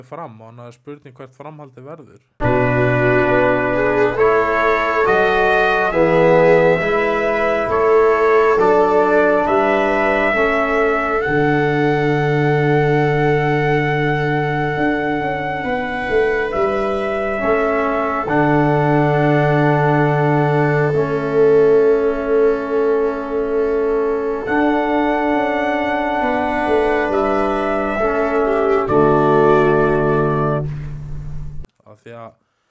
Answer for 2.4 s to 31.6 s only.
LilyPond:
<<
  \new Staff \with { instrumentName = "trumpet" } { \time 4/4 \tempo 4 = 68 b'2 cis''4 dis''4 | e''2 cis''4 d''4 | e''2 fis''2~ | fis''1 |
e''2 fis''2~ | fis''4 e''2.~ | e''4 fis''2. | e''2 d''2 | }
  \new Staff \with { instrumentName = "viola" } { \time 4/4 fis'4. gis'8 a'2 | gis'4 b'4 a'2 | b'4 a'2.~ | a'2. b'4~ |
b'4 a'2.~ | a'1~ | a'2. b'4~ | b'4 a'8 g'8 fis'2 | }
  \new Staff \with { instrumentName = "trombone" } { \time 4/4 d'2 e'4 fis'4 | b4 e'2 d'4~ | d'4 cis'4 d'2~ | d'1~ |
d'4 cis'4 d'2~ | d'4 cis'2.~ | cis'4 d'2.~ | d'4 cis'4 a2 | }
  \new Staff \with { instrumentName = "tuba" } { \time 4/4 b,4 b4 a4 fis4 | e4 gis4 a4 fis4 | g4 a4 d2~ | d2 d'8 cis'8 b8 a8 |
g4 a4 d2~ | d4 a2.~ | a4 d'4 cis'4 b8 a8 | g4 a4 d2 | }
>>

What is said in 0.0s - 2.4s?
fram og hann er spurning hvert framhaldi verður.